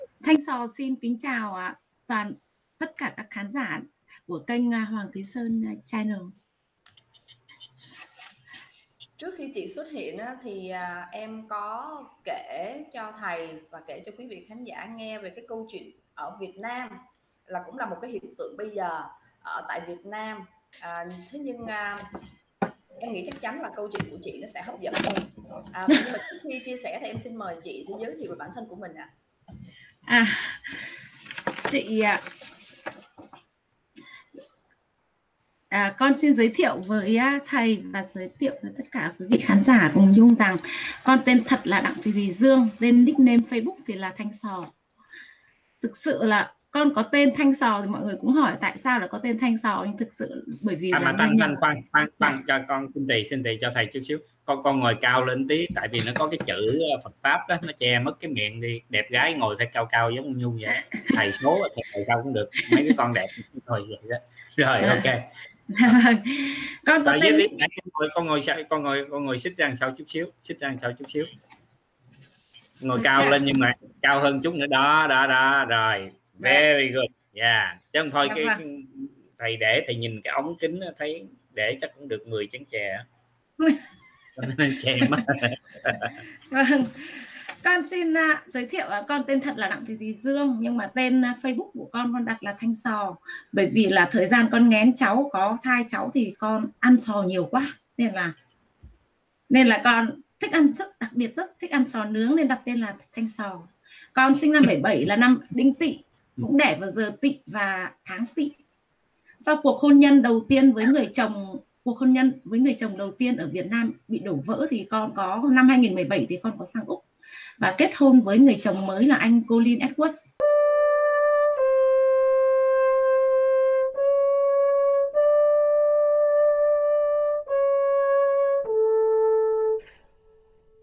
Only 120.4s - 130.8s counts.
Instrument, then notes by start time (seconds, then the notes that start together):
horn
120.40 D5
121.57 C5
123.94 C#5
125.13 D5
127.47 C#5
128.65 A4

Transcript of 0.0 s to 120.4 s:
thanh sò xin kính chào à, toàn tất cả các khán giả của kênh à, hoàng thúy sơn à, channel trước khi chị xuất hiện á, thì à, em có kể cho thầy và kể cho quý vị khán giả nghe về cái câu chuyện ở Việt Nam là cũng là một cái hiện tượng bây giờ ở tại Việt Nam à, thế nhưng à, em nghĩ chắc chắn là câu chuyện của chị nó sẽ hấp dẫn hơn à, nhưng mà trước khi chia sẻ thì em xin mời chị sẽ giới thiệu về bản thân của mình ạ à. à chị à, À, con xin giới thiệu với thầy và giới thiệu với tất cả quý vị khán giả cùng Nhung rằng con tên thật là Đặng Thùy Bì Dương, tên nickname Facebook thì là Thanh Sò. Thực sự là con có tên Thanh Sò thì mọi người cũng hỏi tại sao lại có tên Thanh Sò nhưng thực sự bởi vì à, là mà Thanh Thanh khoan khoan khoan cho con xin tì xin tì cho thầy chút xíu. Con con ngồi cao lên tí tại vì nó có cái chữ ờ, Phật pháp đó nó che mất cái miệng đi. Đẹp gái ngồi phải cao cao giống Nhung vậy. Thầy số thầy cao cũng được. Mấy cái con đẹp thôi vậy đó. Rồi. ok. Con có tên con ngồi con ngồi con ngồi xích ra sau chút xíu xích ra sau chút xíu. Ngồi cao lên nhưng mà cao hơn chút nữa. Đó đó đó rồi. Very good. Yeah. Chứ không thôi dạ cái, cái thầy để thầy nhìn cái ống kính thấy để chắc cũng được 10 chén chè chè mất vâng con xin uh, giới thiệu uh, con tên thật là đặng thị thùy dương nhưng mà tên uh, facebook của con con đặt là thanh sò. Bởi vì là thời gian con ngén cháu có thai cháu thì con ăn sò nhiều quá nên là nên là con thích ăn rất đặc biệt rất thích ăn sò nướng nên đặt tên là thanh sò. Con sinh năm 77 là năm đinh tỵ cũng đẻ vào giờ tỵ và tháng tỵ. Sau cuộc hôn nhân đầu tiên với người chồng cuộc hôn nhân với người chồng đầu tiên ở Việt Nam bị đổ vỡ thì con có năm 2017 thì con có sang Úc và kết hôn với người chồng mới là anh Colin Edwards